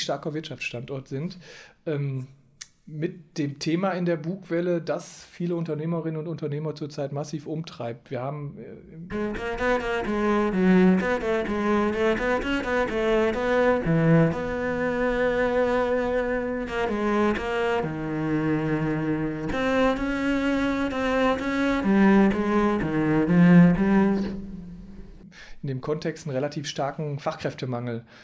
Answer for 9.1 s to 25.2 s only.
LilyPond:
\new Staff \with { instrumentName = "cello" } { \time 4/4 \tempo 4 = 127 gis8 ais8 b8 ais8 gis4 fis4 | b8 a8 gis4 a8 b8 cis'8 b8 | a4 b4 e4 b4~ | b1 |
ais8 gis4 ais4 dis4.~ | dis2 c'4 cis'4~ | cis'4 c'4 cis'4 g4 | gis4 dis4 f4 g4 | }